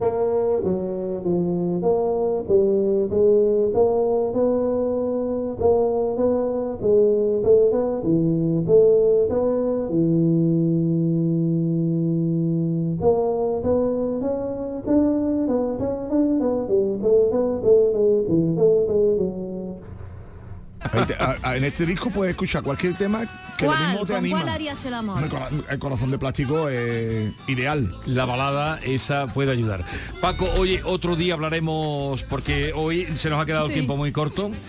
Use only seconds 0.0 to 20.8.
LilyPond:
\new Staff \with { instrumentName = "tuba" } { \time 4/4 \tempo 4 = 97 ais4 fis4 f4 ais4 | g4 gis4 ais4 b4~ | b4 ais4 b4 gis4 | a8 b8 e4 a4 b4 |
e1~ | e4 ais4 b4 cis'4 | d'4 b8 cis'8 d'8 b8 g8 a8 | b8 a8 gis8 e8 a8 gis8 fis4 | }